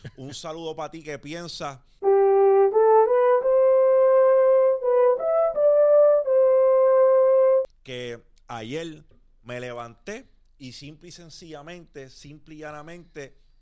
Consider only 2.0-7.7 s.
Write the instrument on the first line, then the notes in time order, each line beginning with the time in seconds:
horn
2.02 G4
2.72 A4
3.06 B4
3.41 C5
4.81 B4
5.19 E5
5.54 D5
6.25 C5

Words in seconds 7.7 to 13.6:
que ayer me levanté y simple y sencillamente, simple y llanamente,